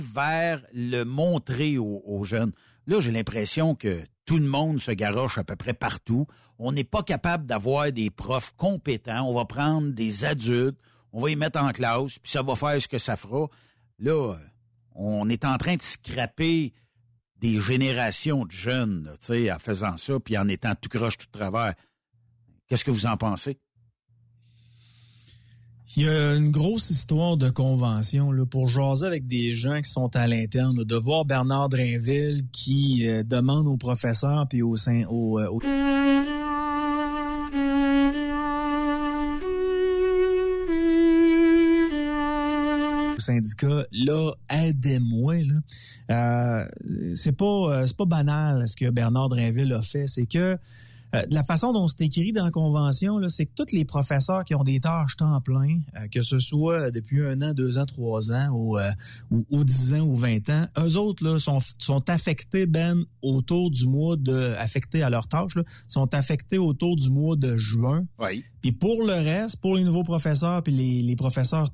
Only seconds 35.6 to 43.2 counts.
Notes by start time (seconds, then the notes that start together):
35.63 C#4
36.25 D4
37.51 C#4
38.13 D4
39.41 F#4
40.67 E4
41.90 D4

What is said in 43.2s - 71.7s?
syndicats, là, aidez-moi. Là. Euh, c'est pas euh, c'est pas banal ce que Bernard Drainville a fait. C'est que euh, de la façon dont c'est écrit dans la convention, là, c'est que tous les professeurs qui ont des tâches temps plein, euh, que ce soit depuis un an, deux ans, trois ans, ou, euh, ou, ou dix ans ou vingt ans, eux autres là, sont, sont affectés, Ben, autour du mois de... affectés à leurs tâches, là, sont affectés autour du mois de juin. Oui. Puis pour le reste, pour les nouveaux professeurs puis les, les professeurs